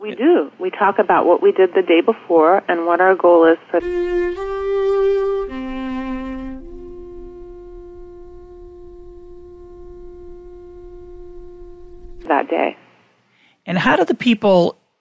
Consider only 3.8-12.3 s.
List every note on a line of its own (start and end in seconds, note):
3.80 4.36 F4
4.36 5.48 G4
5.48 6.60 C4
6.60 12.25 F4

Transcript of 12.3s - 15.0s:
that day. And how do the people